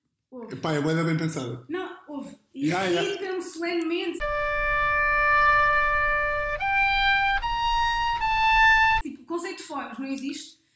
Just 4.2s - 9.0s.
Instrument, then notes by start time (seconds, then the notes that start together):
oboe
4.20 D5
6.59 G5
7.41 A#5
8.20 A5